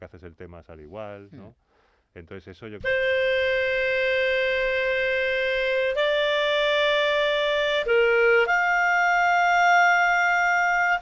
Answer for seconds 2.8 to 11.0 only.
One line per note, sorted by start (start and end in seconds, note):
2.83 5.96 C5
5.96 7.85 D5
7.86 8.46 A#4
8.46 10.98 F5